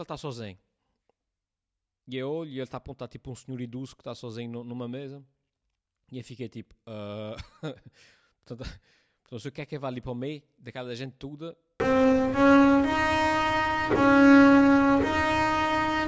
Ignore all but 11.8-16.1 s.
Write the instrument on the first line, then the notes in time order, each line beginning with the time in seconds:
double bass
11.80 C4
12.33 C#4
12.84 D#4
13.94 C#4
15.02 D#4